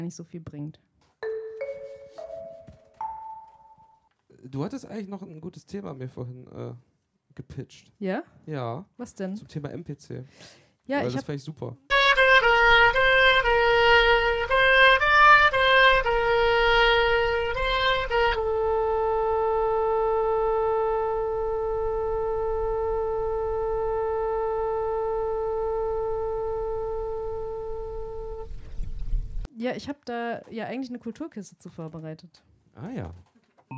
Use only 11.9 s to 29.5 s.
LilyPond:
\new Staff \with { instrumentName = "oboe" } { \time 4/4 \tempo 4 = 116 cis''8 c''8 ais'4 c''4 ais'4~ | ais'4 c''4 d''4 c''4 | ais'2. c''4 | ais'8 a'2.~ a'8~ |
a'1~ | a'1~ | a'1~ | a'1 | }